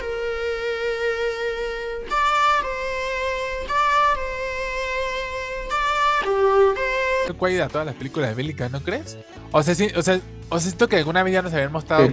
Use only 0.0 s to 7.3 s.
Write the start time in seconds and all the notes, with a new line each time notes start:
0.00 A#4
2.10 D5
2.62 C5
3.68 D5
4.15 C5
5.70 D5
6.24 G4
6.75 C5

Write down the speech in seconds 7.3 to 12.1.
El cual a todas las películas bélicas, ¿no crees? O sea, sí, o sea, o sea, siento que alguna vez ya nos habían mostrado